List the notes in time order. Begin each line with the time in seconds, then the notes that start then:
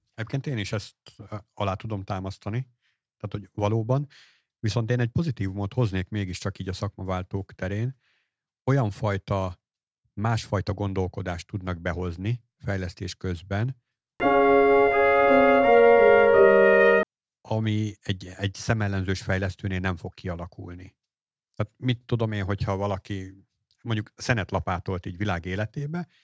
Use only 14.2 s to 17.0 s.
14.20 C#4 G#4 F5
14.91 G#4 C#5
15.28 C4
15.63 A#3 A#4
15.97 G#3
16.33 G3 D#5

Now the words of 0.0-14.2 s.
Egyébként én is ezt alá tudom támasztani, tehát hogy valóban, viszont én egy pozitívumot hoznék mégiscsak így a szakmaváltók terén, olyan fajta, másfajta gondolkodást tudnak behozni fejlesztés közben,